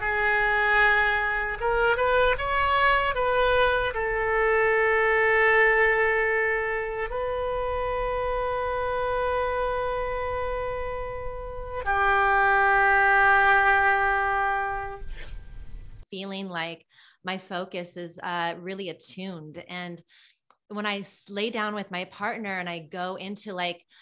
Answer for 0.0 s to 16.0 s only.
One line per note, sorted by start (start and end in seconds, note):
0.00 1.58 G#4
1.60 1.96 A#4
1.96 2.36 B4
2.38 3.14 C#5
3.14 3.93 B4
3.94 7.09 A4
7.09 11.83 B4
11.84 15.00 G4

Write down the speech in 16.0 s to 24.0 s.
feeling like my focus is uh, really attuned. And when I lay down with my partner and I go into like